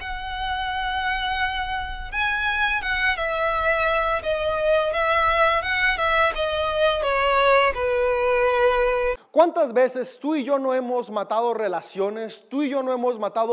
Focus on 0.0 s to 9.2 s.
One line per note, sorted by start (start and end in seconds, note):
0.00 2.11 F#5
2.11 2.81 G#5
2.81 3.16 F#5
3.16 4.22 E5
4.22 4.93 D#5
4.93 5.62 E5
5.62 5.97 F#5
5.97 6.32 E5
6.35 7.02 D#5
7.02 7.73 C#5
7.74 9.15 B4